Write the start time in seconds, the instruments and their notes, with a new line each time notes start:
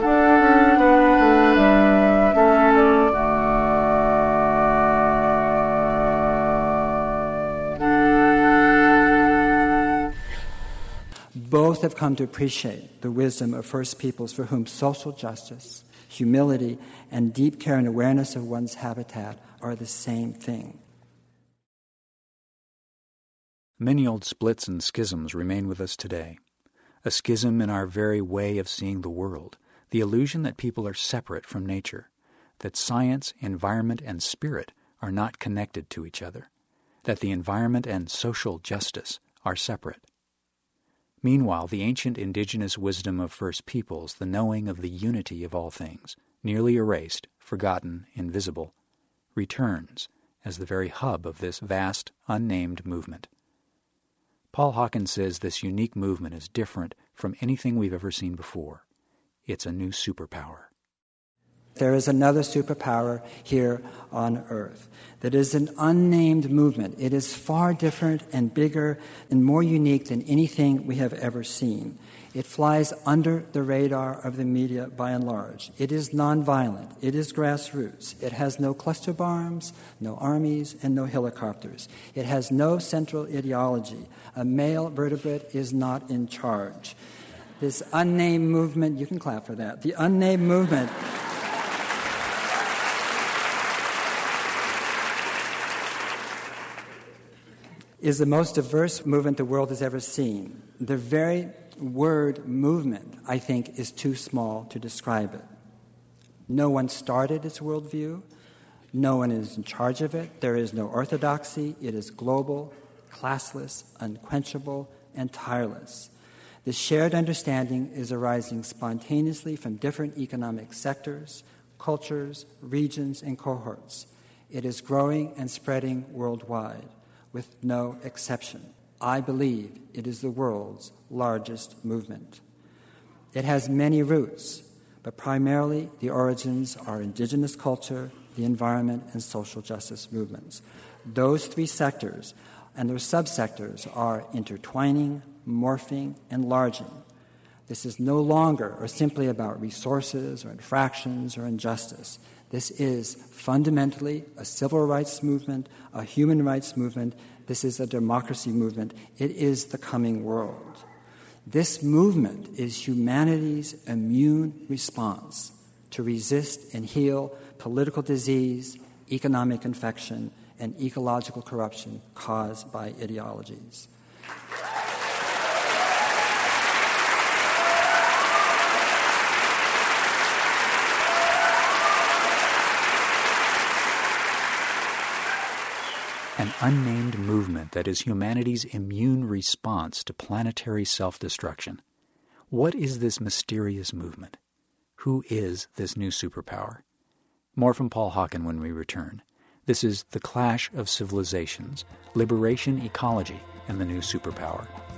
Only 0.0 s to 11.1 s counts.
0.00 clarinet D4, bassoon D4, oboe A4, flute F#5
0.39 bassoon C#4
0.76 bassoon B3, oboe B4
1.19 bassoon A3
1.55 bassoon G3, flute E5
2.32 bassoon A3, clarinet C#4, oboe A4
2.75 flute D5
3.10 bassoon D3, clarinet A3, oboe F#4
7.77 clarinet D4, oboe A4, flute F#5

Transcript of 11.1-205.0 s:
Both have come to appreciate the wisdom of First Peoples for whom social justice, humility, and deep care and awareness of one's habitat are the same thing. Many old splits and schisms remain with us today. A schism in our very way of seeing the world the illusion that people are separate from nature, that science, environment, and spirit are not connected to each other, that the environment and social justice are separate. Meanwhile, the ancient indigenous wisdom of First Peoples, the knowing of the unity of all things, nearly erased, forgotten, invisible, returns as the very hub of this vast, unnamed movement. Paul Hawken says this unique movement is different from anything we've ever seen before. It's a new superpower. There is another superpower here on earth that is an unnamed movement. It is far different and bigger and more unique than anything we have ever seen. It flies under the radar of the media by and large. It is nonviolent. It is grassroots. It has no cluster bombs, no armies, and no helicopters. It has no central ideology. A male vertebrate is not in charge this unnamed movement, you can clap for that, the unnamed movement. is the most diverse movement the world has ever seen. The very word movement, I think, is too small to describe it. No one started its worldview. No one is in charge of it. There is no orthodoxy. It is global, classless, unquenchable, and tireless. The shared understanding is arising spontaneously from different economic sectors, cultures, regions, and cohorts. It is growing and spreading worldwide, with no exception. I believe it is the world's largest movement. It has many roots, but primarily the origins are indigenous culture, the environment, and social justice movements. Those three sectors and their subsectors are intertwining, morphing, enlarging. This is no longer or simply about resources or infractions or injustice. This is fundamentally a civil rights movement, a human rights movement. This is a democracy movement. It is the coming world. This movement is humanity's immune response to resist and heal political disease, economic infection, and ecological corruption caused by ideologies. An unnamed movement that is humanity's immune response to planetary self destruction. What is this mysterious movement? Who is this new superpower? More from Paul Hawken when we return. This is The Clash of Civilizations Liberation, Ecology, and the New Superpower.